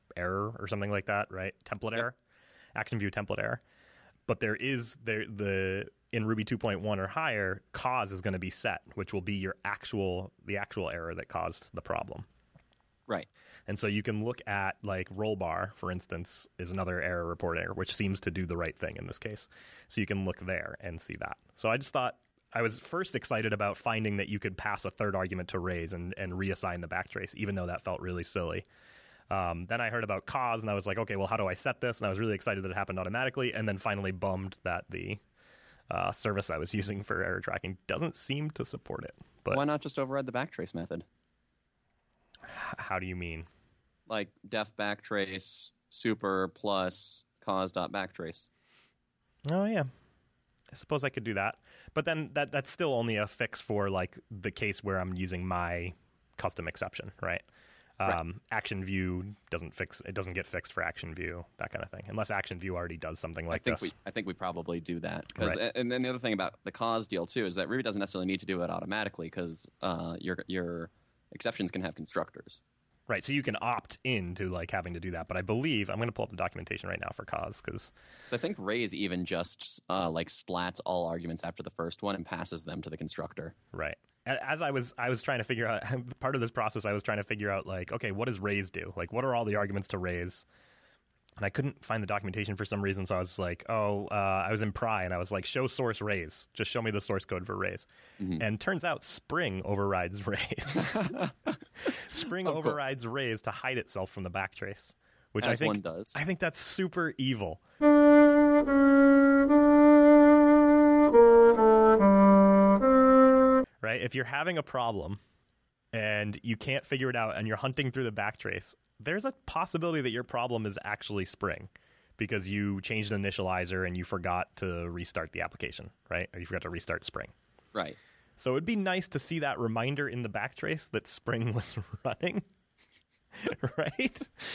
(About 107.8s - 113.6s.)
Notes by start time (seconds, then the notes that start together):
107.80 D4
108.65 C#4
109.47 D4
111.11 A#3
111.55 A3
111.98 G3
112.79 C4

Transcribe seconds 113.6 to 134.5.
right? If you're having a problem and you can't figure it out and you're hunting through the backtrace, there's a possibility that your problem is actually Spring because you changed an initializer and you forgot to restart the application, right? Or you forgot to restart Spring. Right. So it'd be nice to see that reminder in the backtrace that Spring was running. right?